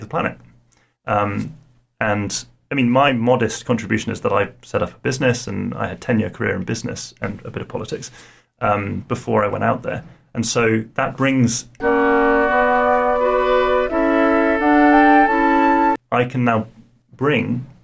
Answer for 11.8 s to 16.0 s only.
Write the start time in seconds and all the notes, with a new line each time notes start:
11.80 A#3 C#4 F#4 D5
12.48 B3
13.19 F#4 B4
13.88 C#4 E4 A4 E5
14.59 D4 F#5
14.92 G5
15.27 C#4 E4 A5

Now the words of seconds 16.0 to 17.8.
I can now bring